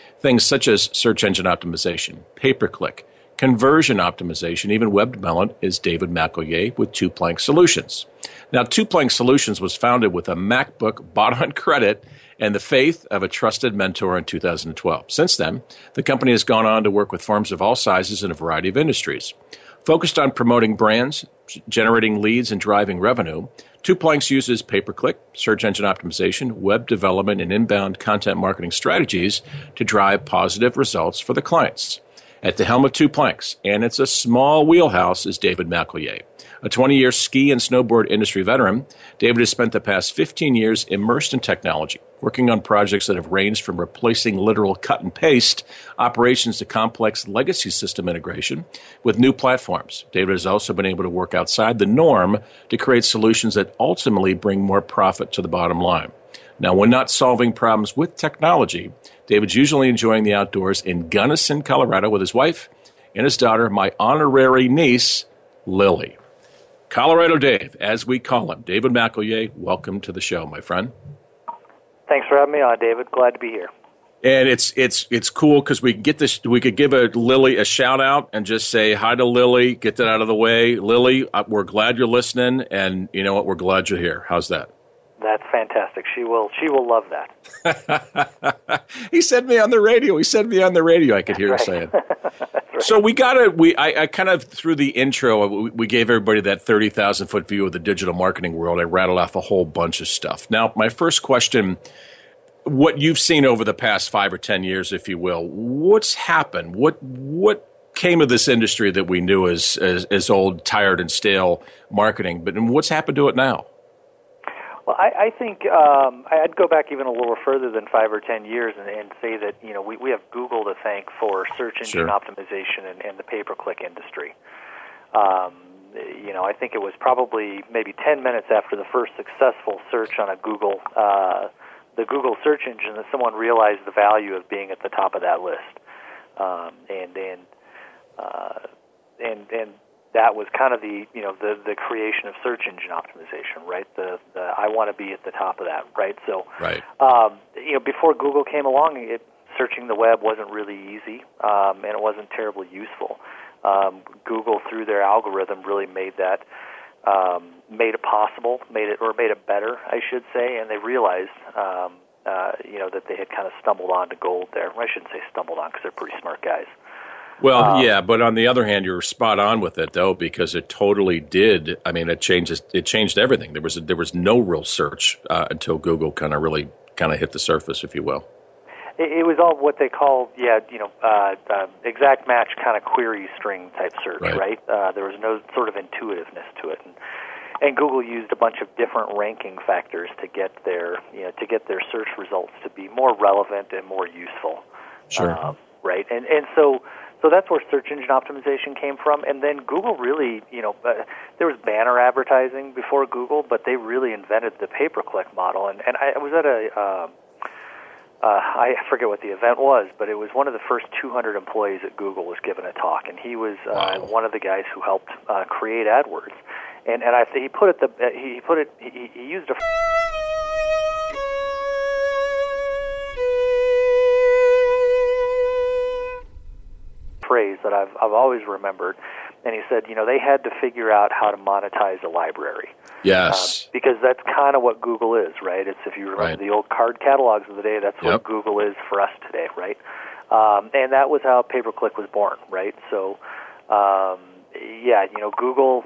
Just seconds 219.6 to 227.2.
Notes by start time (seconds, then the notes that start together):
219.60 E5
220.11 D#5
221.13 C#5
223.16 B4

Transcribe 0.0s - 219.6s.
things such as search engine optimization, pay per click, conversion optimization, even web development, is David McElyea with Two Plank Solutions. Now, Two Plank Solutions was founded with a MacBook bought on credit and the faith of a trusted mentor in 2012. Since then, the company has gone on to work with firms of all sizes in a variety of industries. Focused on promoting brands, generating leads, and driving revenue, Two Planks uses pay per click, search engine optimization, web development, and inbound content marketing strategies to drive positive results for the clients. At the helm of Two Planks, and it's a small wheelhouse, is David McElyea. A 20 year ski and snowboard industry veteran, David has spent the past 15 years immersed in technology, working on projects that have ranged from replacing literal cut and paste operations to complex legacy system integration with new platforms. David has also been able to work outside the norm to create solutions that ultimately bring more profit to the bottom line. Now, when not solving problems with technology, David's usually enjoying the outdoors in Gunnison, Colorado with his wife and his daughter, my honorary niece, Lily. Colorado Dave, as we call him. David McElyea, welcome to the show, my friend. Thanks for having me on, David. Glad to be here. And it's it's it's cool because we get this. We could give a Lily a shout out and just say hi to Lily. Get that out of the way, Lily. Uh, we're glad you're listening, and you know what? We're glad you're here. How's that? That's fantastic. She will she will love that. he said me on the radio. He said me on the radio. I could hear right. her saying. right. So we got to we I, I, kind of through the intro we, we gave everybody that thirty thousand foot view of the digital marketing world. I rattled off a whole bunch of stuff. Now my first question. What you've seen over the past five or ten years, if you will, what's happened? What what came of this industry that we knew as, as, as old, tired, and stale marketing? But what's happened to it now? Well, I, I think um, I'd go back even a little further than five or ten years and, and say that you know we, we have Google to thank for search engine sure. optimization and, and the pay-per-click industry. Um, you know, I think it was probably maybe ten minutes after the first successful search on a Google, uh, the Google search engine, that someone realized the value of being at the top of that list. Um, and and uh, and and that was kind of the you know the the creation of search engine optimization, right? The the I want to be at the top of that, right? So, right. Um, you know, before Google came along, it, searching the web wasn't really easy, um, and it wasn't terribly useful. Um, Google, through their algorithm, really made that um, made it possible, made it or made it better, I should say, and they realized. Um, uh, you know that they had kind of stumbled onto gold there. I shouldn't say stumbled on because they're pretty smart guys. Well, um, yeah, but on the other hand, you're spot on with it though, because it totally did. I mean, it changes. It changed everything. There was a, there was no real search uh, until Google kind of really kind of hit the surface, if you will. It, it was all what they call, yeah, you know, uh, uh, exact match kind of query string type search, right? right? Uh, there was no sort of intuitiveness to it, and, and Google used a bunch of different ranking factors to get their, you know, to get their search results to be more relevant and more useful. Sure. Um, right, and and so so that's where search engine optimization came from. And then Google really, you know, uh, there was banner advertising before Google, but they really invented the pay per click model. And, and I was at a, uh, uh, I forget what the event was, but it was one of the first 200 employees at Google was given a talk, and he was uh, wow. one of the guys who helped uh, create AdWords. And and I he put it the uh, he put it he, he used a